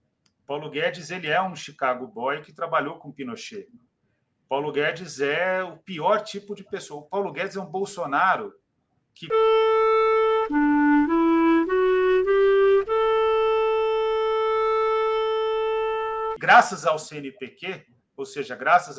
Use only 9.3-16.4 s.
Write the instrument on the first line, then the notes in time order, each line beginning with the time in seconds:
clarinet
9.30 A4
10.49 D4
11.06 E4
11.66 F#4
12.24 G4
12.87 A4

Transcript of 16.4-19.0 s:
graças ao CNPq, ou seja, graças